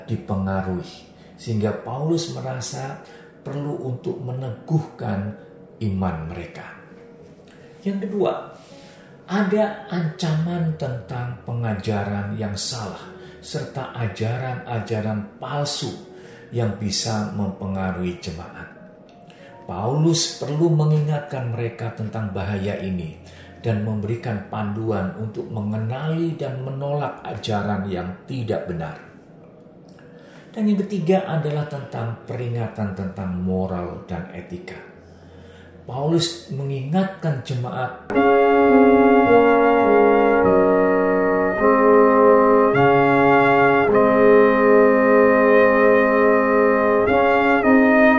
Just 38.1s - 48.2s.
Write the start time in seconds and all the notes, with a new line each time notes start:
38.10 C#4 G#4 F5
38.68 C4
39.26 A#3 A#4
39.82 G#3
40.43 F#3 D#5
41.58 G#3 C4 G#4
42.72 C#3 C#4 F5
43.87 G#3 C4
43.93 D#5
47.06 C#4 F5
47.62 C4 D#4 D#5